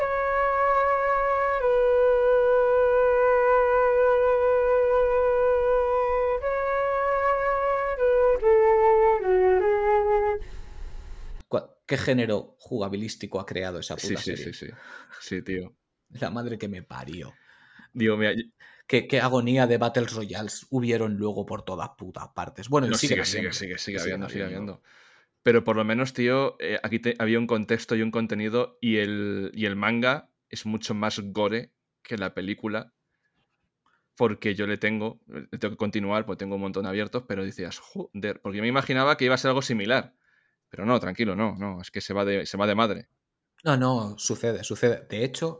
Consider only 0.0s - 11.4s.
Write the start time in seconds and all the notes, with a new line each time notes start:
0.00 C#5
1.60 B4
6.40 C#5
7.97 B4
8.41 A4
9.20 F#4
9.60 G#4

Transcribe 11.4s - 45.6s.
cuán- qué género jugabilístico ha creado esa puta Sí, sí, serie? sí, sí. Sí, tío. La madre que me parió. Digo, mira, Qué, qué agonía de Battle Royales hubieron luego por todas putas partes. Bueno, No, sigue, sigue, sigue, sigue habiendo, sigue habiendo. habiendo. Pero por lo menos, tío, eh, aquí te- había un contexto y un contenido y el, y el manga es mucho más gore que la película. Porque yo le tengo, le tengo que continuar, porque tengo un montón abiertos, pero decías, joder, porque yo me imaginaba que iba a ser algo similar. Pero no, tranquilo, no, no, es que se va de, se va de madre. No, no, sucede, sucede. De hecho,